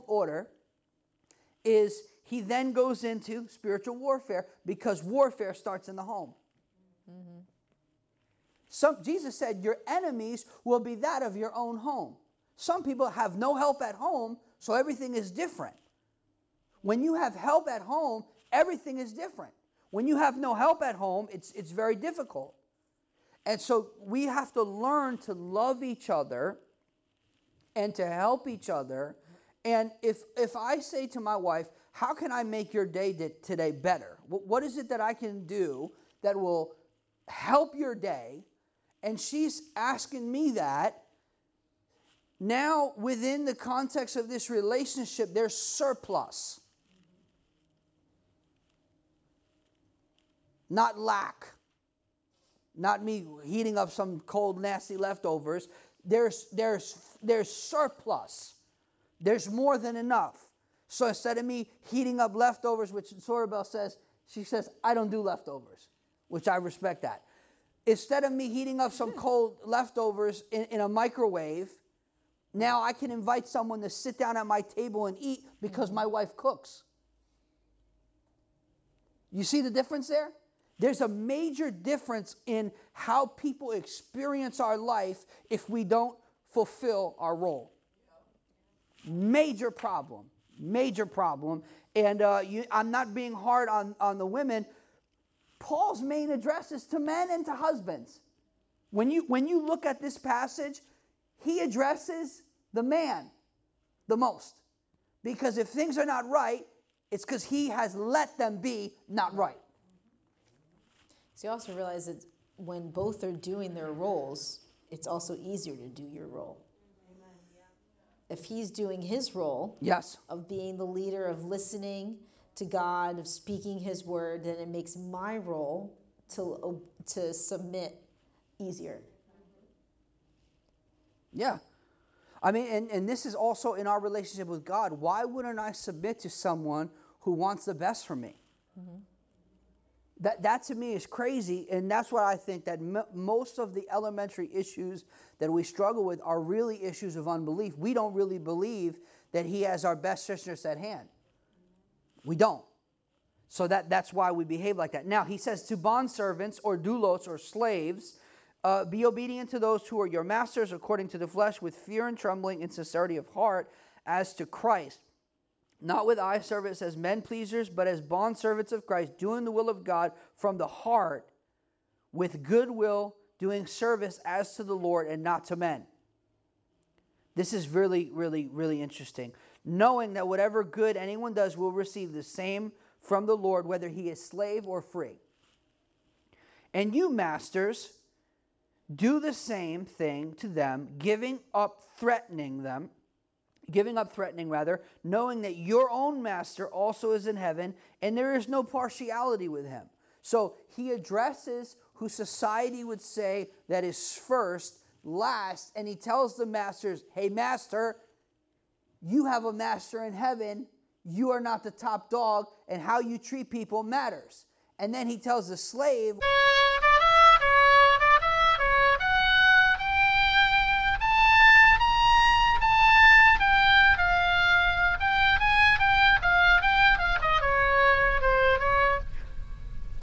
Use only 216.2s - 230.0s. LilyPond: \new Staff \with { instrumentName = "oboe" } { \time 4/4 \tempo 4 = 150 cis''4. d''8 e''4 cis''4~ | cis''8 d''8 e''4 cis''4 fis''4~ | fis''4 g''2. | a''2 ais''2 |
a''2 g''4. f''8~ | f''2 g''4 gis''4 | g''4 f''4 g''4 f''8 dis''8 | cis''2 c''4 cis''4 | }